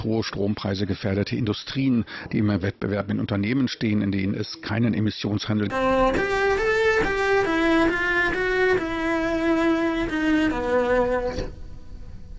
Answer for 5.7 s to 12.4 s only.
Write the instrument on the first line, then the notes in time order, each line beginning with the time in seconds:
cello
5.70 C4
6.17 G4
6.58 A4
7.04 G4
7.45 E4
7.89 F4
8.34 F#4
8.78 E4
10.09 D#4
10.50 B3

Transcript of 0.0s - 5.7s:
hohe Strompreise gefährdete Industrien, die im Wettbewerb mit Unternehmen stehen, in denen es keinen Emissionshandel